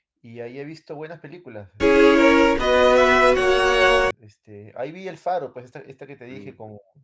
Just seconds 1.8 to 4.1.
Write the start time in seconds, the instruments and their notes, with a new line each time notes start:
1.80 cello C#4, viola E4, violin G#4 C#5
2.17 violin A#4
2.58 cello B3, viola F#4, violin B4 D#5
2.95 violin E5
3.35 cello A#3, violin C#5 F#5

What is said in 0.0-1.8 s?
Y ahí he visto buenas películas.